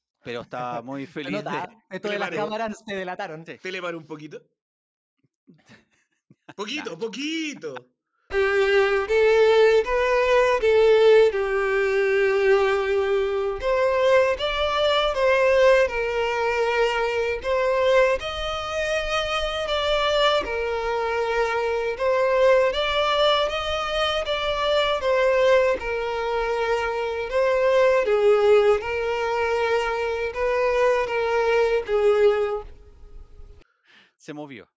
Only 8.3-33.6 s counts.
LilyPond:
\new Staff \with { instrumentName = "violin" } { \time 4/4 \tempo 4 = 79 g'4 a'4 b'4 a'4 | g'2. c''4 | d''4 c''4 ais'2 | c''4 dis''2 d''4 |
ais'2 c''4 d''4 | dis''4 d''4 c''4 ais'4~ | ais'4 c''4 gis'4 ais'4~ | ais'4 b'4 ais'4 gis'4 | }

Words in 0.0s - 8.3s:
pero estaba muy feliz. nota, de- Esto de las cámaras se delataron. Sí. ¿Te le paró un poquito? Poquito, poquito.